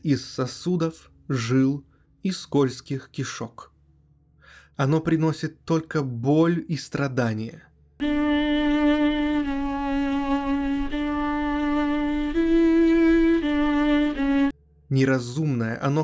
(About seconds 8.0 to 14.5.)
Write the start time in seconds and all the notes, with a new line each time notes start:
8.00 D4
9.44 C#4
10.91 D4
12.34 E4
13.42 D4
14.15 C#4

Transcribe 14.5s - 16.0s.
Неразумное, оно